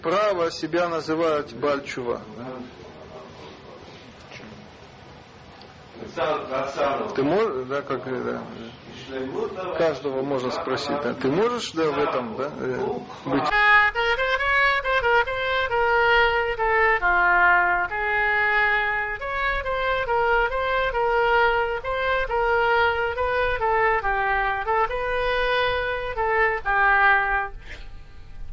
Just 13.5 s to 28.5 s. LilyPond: \new Staff \with { instrumentName = "oboe" } { \time 4/4 \tempo 4 = 137 gis'4 ais'8 c''8 cis''4 c''8 ais'8 | c''4 ais'2 a'4 | f'2 gis'2~ | gis'4 cis''4 c''4 ais'4 |
c''4 ais'2 c''4 | ais'2 b'4 a'4 | g'4. a'8 b'2~ | b'4 a'4 g'2 | }